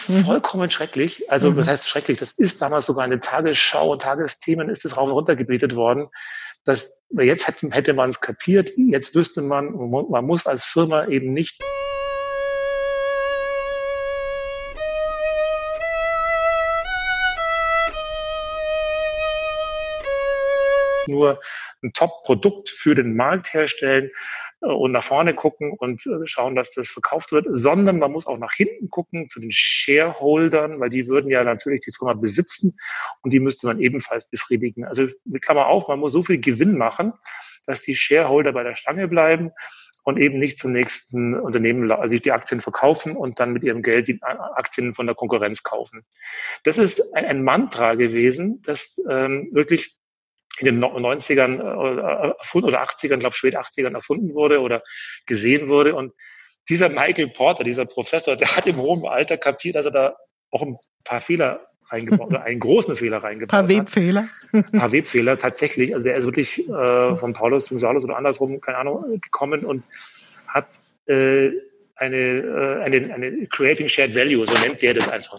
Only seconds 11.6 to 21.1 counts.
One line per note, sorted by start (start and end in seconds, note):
11.60 14.74 C#5
14.76 15.79 D#5
15.79 16.84 E5
16.84 17.37 F#5
17.37 17.89 E5
17.92 20.03 D#5
20.04 21.06 C#5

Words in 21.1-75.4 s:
nur ein Top-Produkt für den Markt herstellen äh, und nach vorne gucken und äh, schauen, dass das verkauft wird, sondern man muss auch nach hinten gucken zu den Shareholdern, weil die würden ja natürlich die Firma besitzen und die müsste man ebenfalls befriedigen. Also Klammer auf, man muss so viel Gewinn machen, dass die Shareholder bei der Stange bleiben und eben nicht zum nächsten Unternehmen, also die Aktien verkaufen und dann mit ihrem Geld die Aktien von der Konkurrenz kaufen. Das ist ein, Mantra gewesen, das ähm, wirklich in den 90ern äh, oder 80ern, glaube spät 80ern erfunden wurde oder gesehen wurde. Und dieser Michael Porter, dieser Professor, der hat im hohen Alter kapiert, dass er da auch ein paar Fehler reingebaut oder einen großen Fehler reingebaut. Ein paar Webfehler. Ein paar Webfehler, tatsächlich. Also er ist wirklich äh, von Paulus zum Saulus oder andersrum, keine Ahnung, gekommen und hat äh, eine, äh, eine, eine Creating Shared Value, so nennt der das einfach.